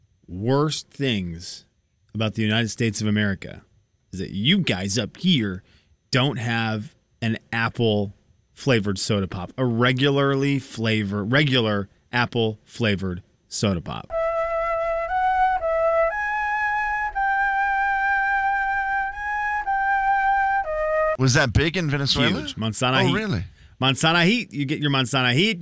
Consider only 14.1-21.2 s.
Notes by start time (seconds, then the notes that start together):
14.10 E5
15.08 F#5
15.60 E5
16.10 G#5
17.14 G5
19.12 G#5
19.65 G5
20.64 D#5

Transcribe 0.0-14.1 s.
worst things about the United States of America is that you guys up here don't have an apple flavored soda pop, a regularly flavor, regular apple flavored soda pop.